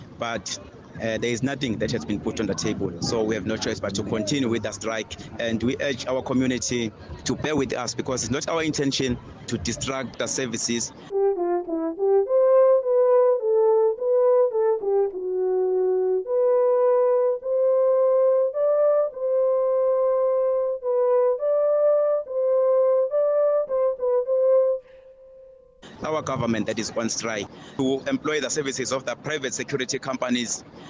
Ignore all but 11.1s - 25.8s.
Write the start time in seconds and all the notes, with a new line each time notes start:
11.10 G4
11.36 F4
11.67 E4
11.97 G4
12.26 C5
12.82 B4
13.39 A4
13.98 B4
14.51 A4
14.81 G4
15.13 F#4
16.25 B4
17.41 C5
18.53 D5
19.12 C5
20.82 B4
21.38 D5
22.26 C5
23.10 D5
23.67 C5
23.99 B4
24.25 C5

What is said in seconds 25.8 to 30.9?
our government that is on strike, to employ the services of the private security companies,